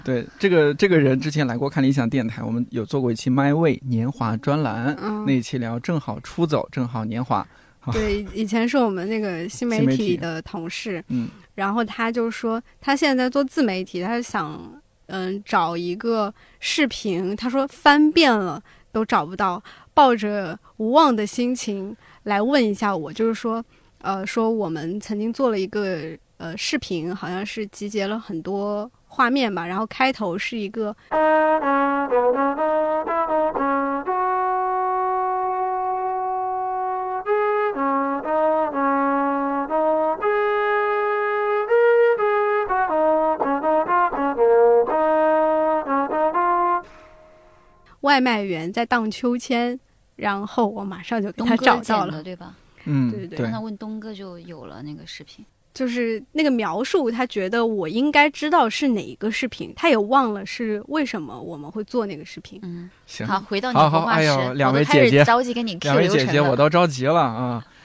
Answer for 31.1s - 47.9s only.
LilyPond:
\new Staff \with { instrumentName = "trombone" } { \time 4/4 \tempo 4 = 122 dis'4 cis'4 b8 cis'8 dis'4 | e'8 dis'8 cis'4 fis'2~ | fis'1~ | fis'8 gis'4 cis'4 dis'4 cis'8~ |
cis'4. dis'4 gis'4.~ | gis'4. ais'4 gis'4 fis'8 | dis'4 cis'8 dis'8 f'8 cis'8 ais4 | dis'2 cis'8 dis'8 f'4 | }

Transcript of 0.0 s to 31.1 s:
对，这个这个人之前来过看理想电台，我们有做过一期 My Way 年华专栏，那一期聊正好出走，正好年华。对，以前是我们那个新媒体的同事，嗯，然后他就说他现在在做自媒体，他想嗯找一个视频，他说翻遍了都找不到，抱着无望的心情来问一下我，就是说呃说我们曾经做了一个呃视频，好像是集结了很多画面吧，然后开头是一个